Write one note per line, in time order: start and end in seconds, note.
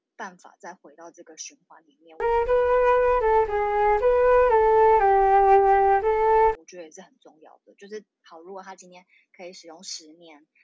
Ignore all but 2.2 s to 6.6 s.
2.20 2.45 A#4
2.46 3.21 B4
3.21 3.46 A4
3.48 3.99 G#4
4.01 4.49 B4
4.49 5.00 A4
5.00 6.01 G4
6.02 6.53 A4